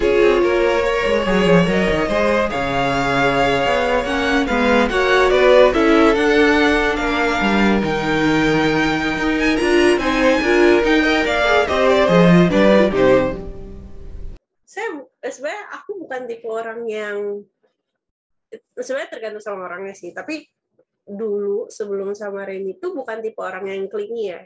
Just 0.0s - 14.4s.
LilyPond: <<
  \new Staff \with { instrumentName = "violin" } { \time 4/4 \tempo 4 = 144 cis''1 | dis''2 f''2~ | f''4.~ f''16 fis''4 f''4 fis''16~ | fis''8. d''4 e''4 fis''4~ fis''16~ |
fis''8. f''2 g''4~ g''16~ | g''2~ g''8 gis''8 ais''4 | gis''2 g''4 f''4 | dis''8 d''8 dis''4 d''4 c''4 | }
  \new Staff \with { instrumentName = "violin" } { \time 4/4 gis'4 ais'4 cis''2~ | cis''4 c''4 cis''2~ | cis''2~ cis''8. b'4 cis''16~ | cis''8. b'4 a'2~ a'16~ |
a'8. ais'2.~ ais'16~ | ais'1 | c''4 ais'4. dis''8 d''4 | c''2 b'4 g'4 | }
  \new Staff \with { instrumentName = "viola" } { \time 4/4 f'2 ais'4 gis'4 | ais'4 gis'2.~ | gis'4.~ gis'16 cis'4 b4 fis'16~ | fis'4.~ fis'16 e'4 d'4~ d'16~ |
d'2~ d'8. dis'4~ dis'16~ | dis'2. f'4 | dis'4 f'4 dis'8 ais'4 gis'8 | g'4 gis'8 f'8 d'8 dis'16 f'16 dis'4 | }
  \new Staff \with { instrumentName = "cello" } { \time 4/4 cis'8 c'8 ais4. gis8 fis8 f8 | fis8 dis8 gis4 cis2~ | cis8. b4 ais4 gis4 ais16~ | ais8. b4 cis'4 d'4~ d'16~ |
d'8. ais4 g4 dis4~ dis16~ | dis2 dis'4 d'4 | c'4 d'4 dis'4 ais4 | c'4 f4 g4 c4 | }
>>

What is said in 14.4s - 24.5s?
saya eh, sebenarnya aku bukan tipe orang yang sebenarnya tergantung sama orangnya sih. Tapi dulu sebelum sama Reni itu bukan tipe orang yang clingy ya.